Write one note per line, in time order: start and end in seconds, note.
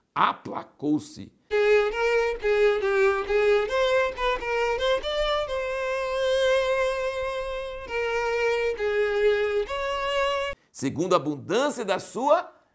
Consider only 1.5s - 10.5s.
1.51 1.91 G#4
1.91 2.35 A#4
2.42 2.81 G#4
2.81 3.25 G4
3.27 3.68 G#4
3.68 4.12 C5
4.16 4.38 B4
4.40 4.78 A#4
4.78 5.00 C5
5.03 5.47 D5
5.47 7.87 C5
7.87 8.75 A#4
8.77 9.66 G#4
9.67 10.53 C#5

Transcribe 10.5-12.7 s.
segundo a abundância da sua